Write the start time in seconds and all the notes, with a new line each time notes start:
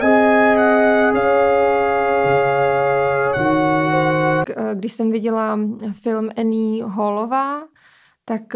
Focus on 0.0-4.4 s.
0.00 C4 G#4 D#5 G#5
0.56 F#5
1.12 C#4 C#5 F5
2.24 C#3
3.32 D#3 F#4 F#5
3.91 C5